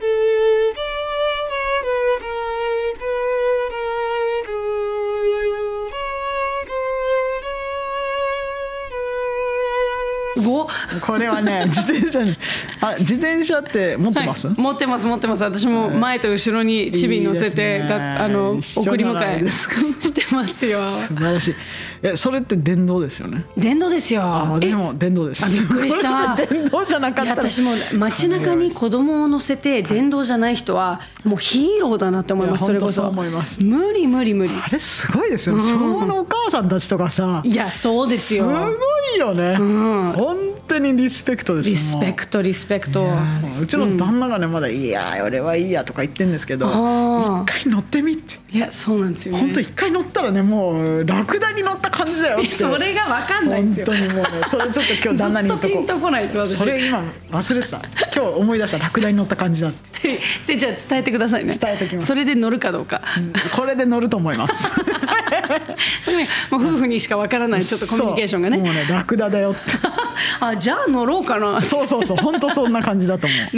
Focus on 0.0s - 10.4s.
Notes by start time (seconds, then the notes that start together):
0.00 A4
0.75 D5
1.48 C#5
1.82 B4
2.21 A#4
3.00 B4
3.70 A#4
4.45 G#4
5.91 C#5
6.67 C5
7.42 C#5
8.90 B4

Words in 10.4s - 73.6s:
すごっ。これはね 自転車にあ自転車って持ってます、はい。持ってます持ってます。私も前と後ろにチビに乗せていいですね。があの送り迎えですか。してますよ。素晴らしい。えそれって電動ですよね？電動ですよ。あ私も電動です。あびっくりした。電動じゃなかいった。私も街中に子供を乗せて電動じゃない人はもうヒーローだなって思いますそれこそ。無理無理無理。あれすごいですよ。ね、昭和のお母さんたちとかさいやそうですすよごいよね、ん。本当にリスペクトですリスペクトリスペクト。もううちの旦那がねまだ「いや俺はいいや」とか言ってんですけど一回乗ってみって。いやそうなんですよね。本当一回乗ったらねもうラクダに乗った感じだよって。それが分かんないんですよ。本当にもうねそれちょっと今日 旦那にずっとピン言っとことこないです私。うそれ今忘れてた。今日思い出したラクダに乗った感じだって。でじゃあ伝えてくださいね。伝えときます。それで乗るかどうか、これで乗ると思いますもう夫婦にしかわからないちょっとコミュニケーションがね。もうねラクダだよって。あじゃあ乗ろうかな。そうそうそう。本当そんな感じだと思う。